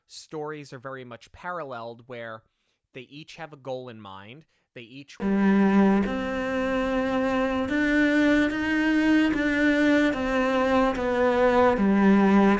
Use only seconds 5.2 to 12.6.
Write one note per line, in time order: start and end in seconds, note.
5.20 6.02 G3
6.06 7.68 C4
7.68 8.50 D4
8.50 9.32 D#4
9.34 10.13 D4
10.13 10.95 C4
10.95 11.77 B3
11.77 12.59 G3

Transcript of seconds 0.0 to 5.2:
stories are very much paralleled, where they each have a goal in mind, they each